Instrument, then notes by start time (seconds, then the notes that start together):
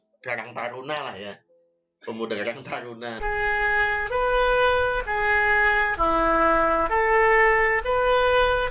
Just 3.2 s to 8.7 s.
oboe
3.20 G#4
4.10 B4
5.06 G#4
5.97 E4
6.89 A4
7.84 B4